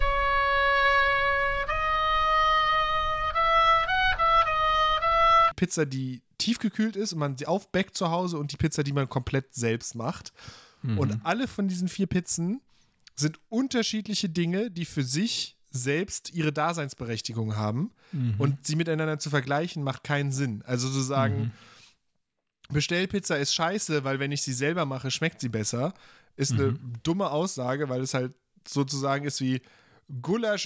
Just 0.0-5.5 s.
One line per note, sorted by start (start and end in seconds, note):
0.00 1.66 C#5
1.67 3.34 D#5
3.34 3.87 E5
3.87 4.15 F#5
4.18 4.45 E5
4.45 5.00 D#5
5.00 5.52 E5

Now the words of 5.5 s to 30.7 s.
Pizza, die tiefgekühlt ist und man sie aufbackt zu Hause und die Pizza, die man komplett selbst macht. Und alle von diesen vier Pizzen sind unterschiedliche Dinge, die für sich selbst ihre Daseinsberechtigung haben. Und sie miteinander zu vergleichen, macht keinen Sinn. Also zu sagen, Bestellpizza ist scheiße, weil wenn ich sie selber mache, schmeckt sie besser, ist eine dumme Aussage, weil es halt sozusagen ist wie Gulasch